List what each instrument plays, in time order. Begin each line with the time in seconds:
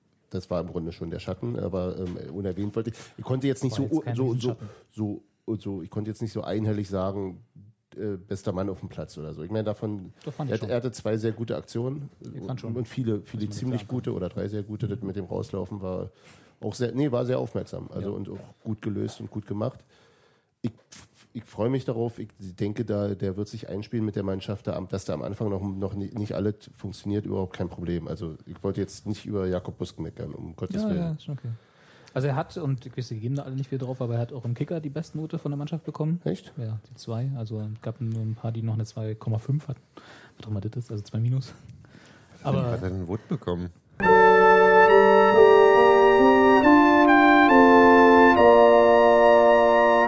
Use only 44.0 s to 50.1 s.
44.00 tuba F#3, trombone A4, horn D5, trumpet A5
44.87 tuba G3, trumpet A#5
45.32 tuba A3, trombone G4
45.74 tuba A#3
46.18 tuba C4
46.62 tuba D4, trombone F4, trumpet A5
47.07 trumpet G5
47.47 tuba C4, horn A4, trumpet A5
48.35 tuba A#3, horn D5, trumpet A#5